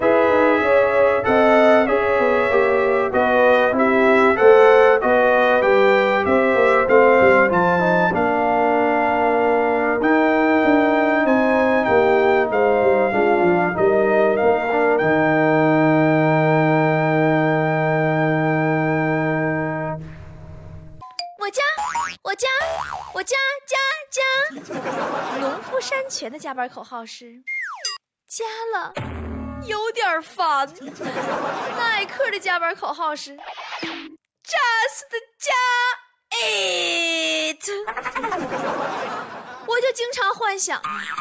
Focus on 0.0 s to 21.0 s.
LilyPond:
<<
  \new Staff \with { instrumentName = "trumpet" } { \time 4/4 \tempo 4 = 96 e''2 fis''4 e''4~ | e''4 dis''4 e''4 fis''4 | dis''4 g''4 e''4 f''4 | a''4 f''2. |
g''2 gis''4 g''4 | f''2 dis''4 f''4 | g''1~ | g''1 | }
  \new Staff \with { instrumentName = "horn" } { \time 4/4 b'4 cis''4 dis''4 cis''4~ | cis''4 b'4 g'4 c''4 | b'2 c''2~ | c''4 ais'2.~ |
ais'2 c''4 g'4 | c''4 f'4 ais'2~ | ais'1~ | ais'1 | }
  \new Staff \with { instrumentName = "trombone" } { \time 4/4 gis'2 a'4 gis'4 | g'4 fis'4 e'4 a'4 | fis'4 g'2 c'4 | f'8 dis'8 d'2. |
dis'1~ | dis'4 d'4 dis'4. d'8 | dis'1~ | dis'1 | }
  \new Staff \with { instrumentName = "tuba" } { \time 4/4 e'8 dis'8 cis'4 c'4 cis'8 b8 | ais4 b4 c'4 a4 | b4 g4 c'8 ais8 a8 g8 | f4 ais2. |
dis'4 d'4 c'4 ais4 | gis8 g8 gis8 f8 g4 ais4 | dis1~ | dis1 | }
>>